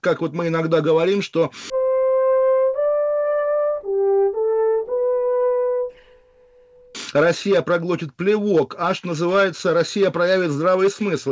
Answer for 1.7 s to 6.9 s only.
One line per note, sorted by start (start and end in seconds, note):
1.70 2.74 C5
2.74 3.80 D5
3.83 4.33 G4
4.33 4.86 A4
4.88 5.93 B4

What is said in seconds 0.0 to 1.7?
как вот мы иногда говорим, что